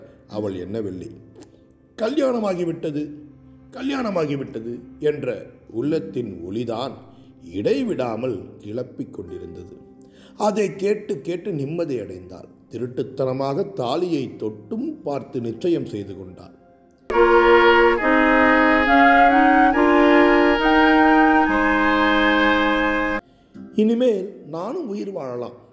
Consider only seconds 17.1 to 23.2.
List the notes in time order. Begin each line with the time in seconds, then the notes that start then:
17.10 A#3 F4 A#4 C#5
17.96 C4 D#4 G#4 D#5
18.85 C#4 F5
19.29 D#4 F#5
19.71 D4 F4 A#4 G#5
20.57 D#4 G5
21.45 G#3 C5 G#5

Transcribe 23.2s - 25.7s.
இனிமேல் நானும் உயிர் வாழலாம்